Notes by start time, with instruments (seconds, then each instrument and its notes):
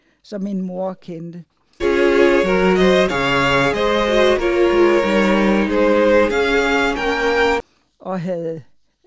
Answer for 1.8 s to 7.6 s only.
1.80 cello C#4, viola F4, violin G#4 C#5
2.42 cello F#3, viola F#4, violin A#4
2.75 violin C5 D#5
3.08 cello C#3, viola G#4, violin C#5 F5
3.72 cello G#3, violin C5 D#5
4.07 viola F#4
4.37 cello A#3, viola F4, violin A#4 C#5
4.70 cello G#3
5.02 cello G3, viola D#4
5.67 cello G#3, violin G#4 C5
6.30 cello C#4, viola C#4, violin F5
6.95 cello A#3, violin A#4 G5